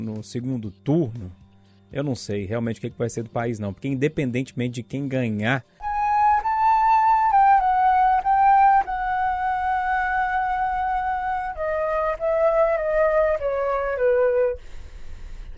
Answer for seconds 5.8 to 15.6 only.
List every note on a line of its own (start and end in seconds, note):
5.80 6.41 G#5
6.43 7.31 A5
7.31 7.60 G5
7.60 8.20 F#5
8.23 8.84 G5
8.85 11.55 F#5
11.55 12.16 D#5
12.19 12.77 E5
12.77 13.38 D#5
13.39 13.97 C#5
13.97 14.57 B4